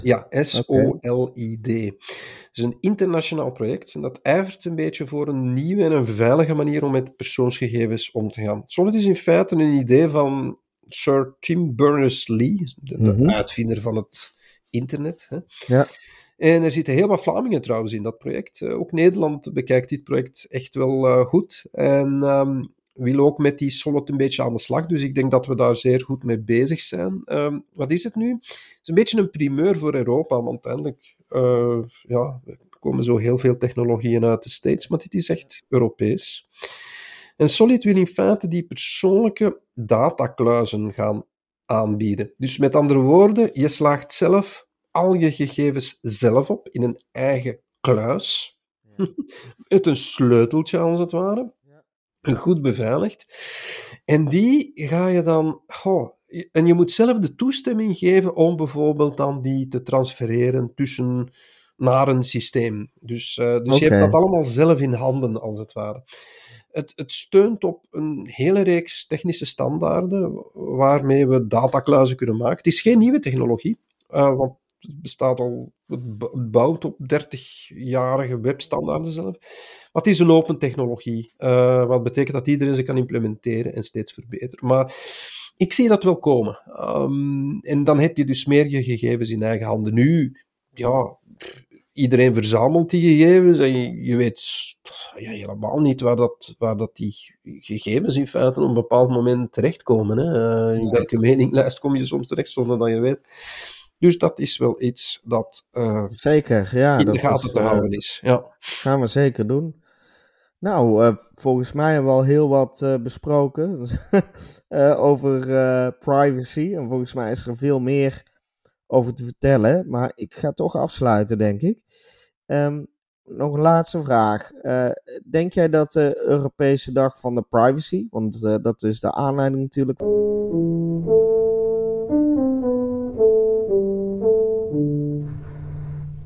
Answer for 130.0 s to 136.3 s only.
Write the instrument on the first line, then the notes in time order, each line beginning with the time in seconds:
tuba
130.00 G#3
130.50 E3
131.06 A3
132.09 D4
132.35 C4
132.61 B3
133.17 A3
133.68 G3
134.20 A3
134.71 D3